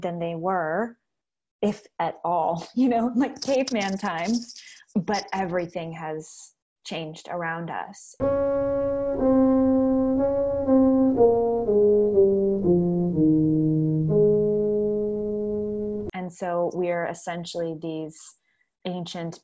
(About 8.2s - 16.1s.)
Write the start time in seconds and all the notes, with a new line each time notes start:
8.20 C#4
9.19 C4
10.17 C#4
10.65 C4
11.16 A#3
11.66 G#3
12.13 G3
12.64 F3
13.12 D#3
14.08 G#3